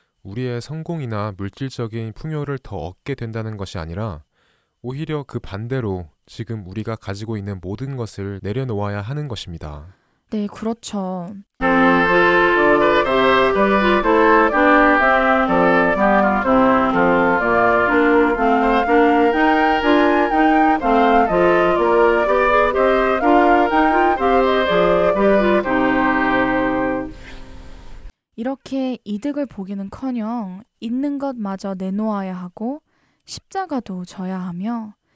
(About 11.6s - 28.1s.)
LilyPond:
<<
  \new Staff \with { instrumentName = "flute" } { \time 4/4 \tempo 4 = 124 c''2 d''4 e''4 | d''4 c''4 d''4 e''4 | d''2 c''4 a'4 | d''4 ais'4 f''2 |
g''4 gis''4 g''4 f''4 | dis''4 d''2 dis''4 | f''4 g''4 f''8 dis''8 d''4~ | d''4 c''2. | }
  \new Staff \with { instrumentName = "oboe" } { \time 4/4 a'2~ a'8 b'8 c''4 | b'4 a'4 g'2 | a'4 g'8 f'8 e'4 f'4~ | f'2~ f'8 c''8 ais'4~ |
ais'2. c''4 | a'4 ais'4 d''4 c''4 | ais'2 c''2 | b'4 g'2. | }
  \new Staff \with { instrumentName = "clarinet" } { \time 4/4 c'4 f'2 g'4~ | g'8 f'8 e'4 d'4 c'4~ | c'4 b4 c'2 | ais4 d'4 c'4 d'4 |
dis'4 f'4 dis'4 c'4 | f'2 g'8 gis'8 g'4 | f'4 dis'8 f'8 g'4 gis'4 | g'8 f'8 dis'2. | }
  \new Staff \with { instrumentName = "bassoon" } { \time 4/4 f2 d4 c4 | g4 a4 b4 c'4 | f4 g4 c4 f4 | ais,4 ais4 a4 ais4 |
dis'4 d'4 dis'4 a4 | f4 ais4 b4 c'4 | d'4 dis'4 c'4 f4 | g4 c2. | }
>>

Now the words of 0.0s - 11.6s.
우리의 성공이나 물질적인 풍요를 더 얻게 된다는 것이 아니라 오히려 그 반대로 지금 우리가 가지고 있는 모든 것을 내려놓아야 하는 것입니다. 네, 그렇죠.